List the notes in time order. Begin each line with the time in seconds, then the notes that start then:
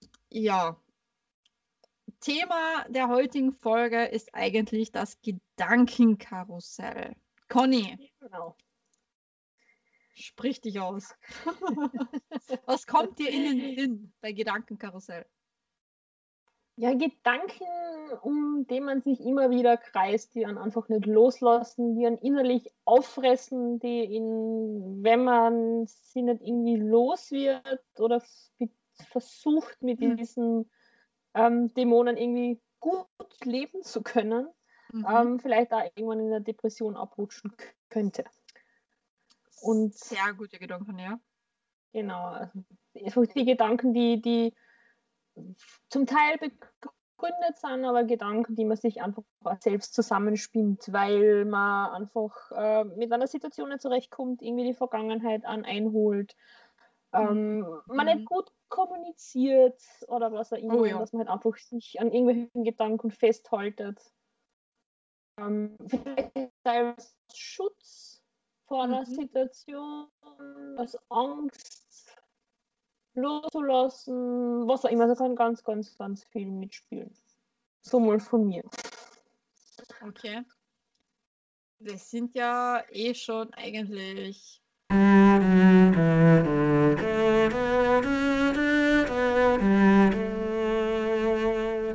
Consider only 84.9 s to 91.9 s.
84.90 G3
85.41 F#3
85.95 E3
86.45 D3
87.00 A3
87.51 B3
88.03 C#4
88.55 D4
89.07 B3
89.59 G3
90.12 A3